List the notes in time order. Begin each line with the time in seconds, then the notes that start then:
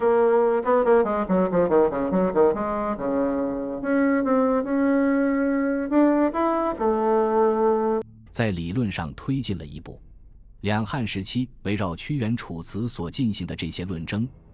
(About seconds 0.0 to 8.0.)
0.00 A#3
0.63 B3
0.84 A#3
1.04 G#3
1.28 F#3
1.51 F3
1.68 D#3
1.90 C#3
2.10 F#3
2.33 D#3
2.54 G#3
2.97 C#3
3.81 C#4
4.23 C4
4.63 C#4
5.89 D4
6.32 E4
6.78 A3